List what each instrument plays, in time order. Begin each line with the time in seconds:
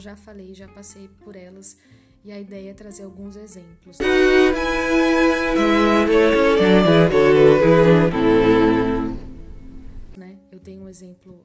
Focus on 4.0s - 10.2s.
4.00 cello D#4, viola F#4, violin B4 F#5
4.53 cello E4, viola E4, violin G#5
5.54 cello G#3, violin E5
6.06 cello A3, violin A4 C#5
6.34 cello C#4
6.56 cello F#3, viola D4, violin D5
6.85 cello E3, viola E4, violin G#4
7.09 cello D3, viola F#4, violin A4 C#5
7.34 violin B4
7.60 cello E3, viola E4, violin G#4
7.84 viola D4
8.10 cello A2, viola C4, violin E4 A4